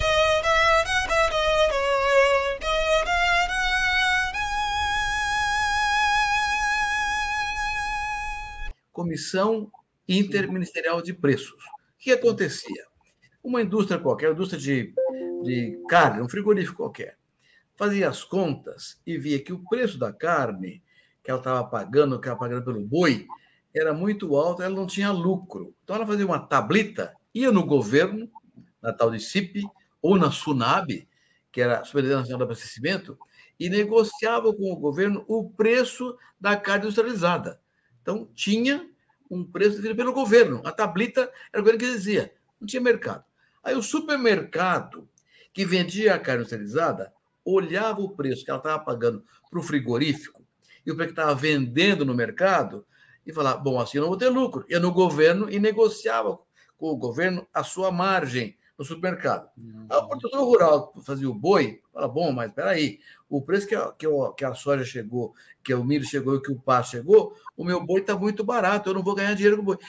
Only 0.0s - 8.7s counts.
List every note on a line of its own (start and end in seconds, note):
0.00 0.42 D#5
0.43 0.85 E5
0.85 1.07 F#5
1.08 1.30 E5
1.30 1.71 D#5
1.71 2.58 C#5
2.61 3.05 D#5
3.05 3.48 F5
3.48 4.33 F#5
4.33 8.67 G#5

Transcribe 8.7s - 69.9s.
Comissão Interministerial de Preços. O que acontecia? Uma indústria qualquer, uma indústria de, de carne, um frigorífico qualquer, fazia as contas e via que o preço da carne que ela estava pagando, que ela pagando pelo boi, era muito alto, ela não tinha lucro. Então ela fazia uma tablita, ia no governo, na tal de CIP, ou na SUNAB, que era a Superintendência Nacional de Abastecimento, e negociava com o governo o preço da carne industrializada. Então tinha um preço definido pelo governo. A tablita era o governo que dizia, não tinha mercado. Aí o supermercado que vendia a carne industrializada olhava o preço que ela estava pagando para o frigorífico e o preço que estava vendendo no mercado e falava, bom, assim eu não vou ter lucro. Ia no governo e negociava com o governo a sua margem no supermercado. Uhum. o produtor rural fazia o boi, fala, bom, mas peraí, o preço que a, que, a, que a soja chegou, que o milho chegou e que o pasto chegou, o meu boi está muito barato, eu não vou ganhar dinheiro com o boi.